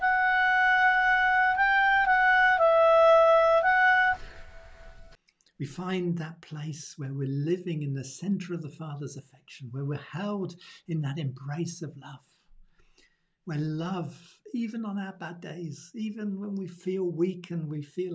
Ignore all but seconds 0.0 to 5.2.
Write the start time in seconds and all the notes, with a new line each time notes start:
0.00 F#5
1.56 G5
2.06 F#5
2.58 E5
3.62 F#5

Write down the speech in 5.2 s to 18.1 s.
We find that place where we're living in the center of the Father's affection, where we're held in that embrace of love. Where love, even on our bad days, even when we feel weak and we feel